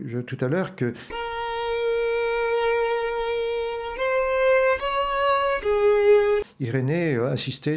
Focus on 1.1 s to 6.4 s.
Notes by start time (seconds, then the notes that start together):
1.10 A#4
3.97 C5
4.79 C#5
5.62 G#4